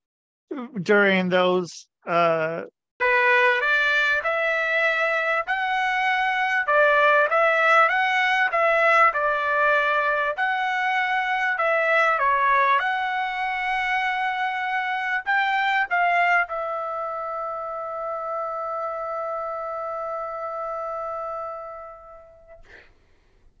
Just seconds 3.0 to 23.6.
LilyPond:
\new Staff \with { instrumentName = "trumpet" } { \time 4/4 \tempo 4 = 98 b'4 d''4 e''2 | fis''2 d''4 e''4 | fis''4 e''4 d''2 | fis''2 e''4 cis''4 |
fis''1 | g''4 f''4 e''2~ | e''1~ | e''1 | }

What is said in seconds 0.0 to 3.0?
during those uh